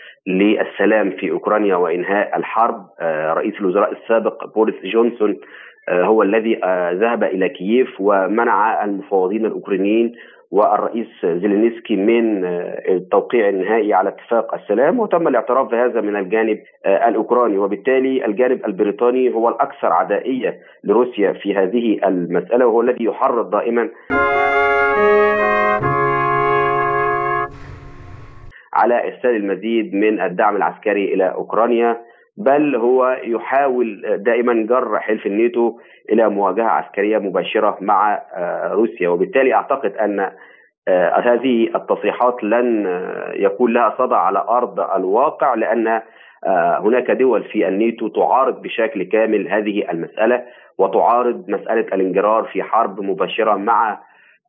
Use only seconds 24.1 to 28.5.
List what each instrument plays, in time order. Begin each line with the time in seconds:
24.10 tuba C#4, trombone F4, trumpet G#4 F5
24.33 trombone F#4
24.51 trombone G#4, trumpet C#5
24.95 tuba G#3, trumpet D#5
25.38 trombone F#4, trumpet C5
25.80 tuba C#3, trombone F4, trumpet G#4 C#5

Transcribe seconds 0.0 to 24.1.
للسلام في أوكرانيا وإنهاء الحرب آه، رئيس الوزراء السابق بوريس جونسون آه، هو الذي آه، ذهب إلى كييف ومنع المفاوضين الأوكرانيين والرئيس زيلينسكي من التوقيع النهائي على اتفاق السلام وتم الاعتراف بهذا من الجانب الأوكراني. وبالتالي الجانب البريطاني هو الأكثر عدائية لروسيا في هذه المسألة وهو الذي يحرض دائما